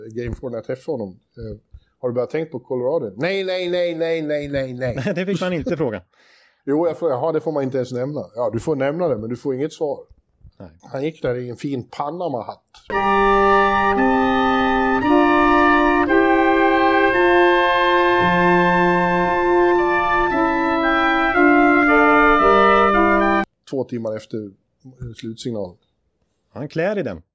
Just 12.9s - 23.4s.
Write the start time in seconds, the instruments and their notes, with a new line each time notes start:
12.90 tuba G3, saxophone G4, oboe D5, trumpet A#5
13.95 tuba C4, oboe D#5, trumpet A5
15.00 tuba D4, saxophone F4, oboe D5, trumpet A#5
16.06 tuba E4, saxophone G4, oboe C5, trumpet G5
17.12 tuba F4, saxophone F4, trumpet A5
18.20 tuba F3
19.25 tuba F4
19.77 oboe D5
20.29 tuba C#4, saxophone E4, oboe E5
20.82 trumpet G5
21.31 tuba D4, saxophone F4, trumpet F5
21.86 saxophone A4, oboe D5
22.38 tuba G3, saxophone A#4, trumpet E5
22.90 saxophone E4, trumpet F5
23.20 trumpet G5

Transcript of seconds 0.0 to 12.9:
Game 4 när jag träffade honom. Eh, har du börjat tänka på Colorado? Nej, nej, nej, nej, nej, nej, nej. det fick man inte fråga. jo, jag frågade, jaha, det får man inte ens nämna. Ja, du får nämna det, men du får inget svar. Nej. Han gick där i en fin Panama-hatt